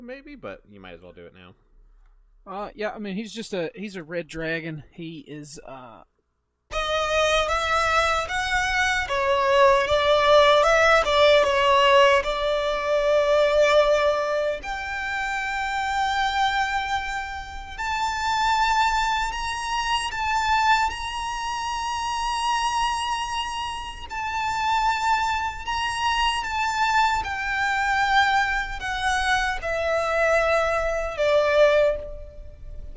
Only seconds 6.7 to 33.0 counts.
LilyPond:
\new Staff \with { instrumentName = "violin" } { \time 4/4 \tempo 4 = 76 dis''4 e''4 fis''4 cis''4 | d''4 e''8 d''8 cis''4 d''4~ | d''2 g''2~ | g''2 a''2 |
ais''4 a''4 ais''2~ | ais''2 a''2 | ais''4 a''4 g''2 | fis''4 e''2 d''4 | }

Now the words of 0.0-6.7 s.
maybe but you might as well do it now Uh, yeah, I mean he's just a he's a red dragon. He is uh,